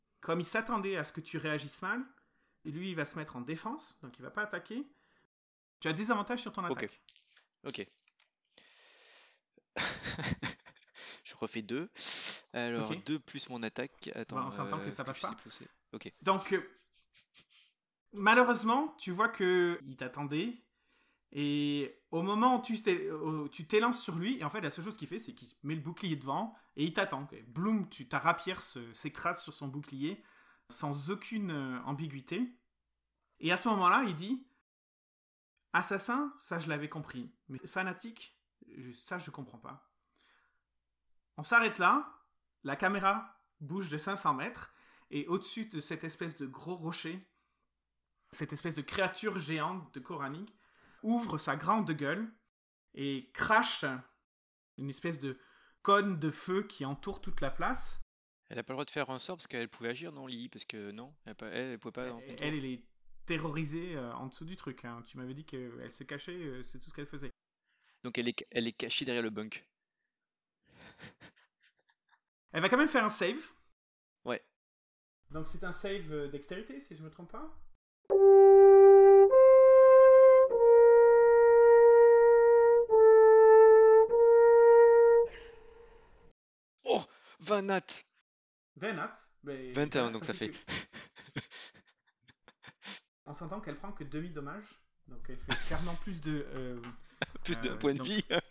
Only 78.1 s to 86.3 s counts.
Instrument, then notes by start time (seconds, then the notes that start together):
horn
78.10 G4
79.29 C5
80.50 A#4
82.88 A4
84.09 A#4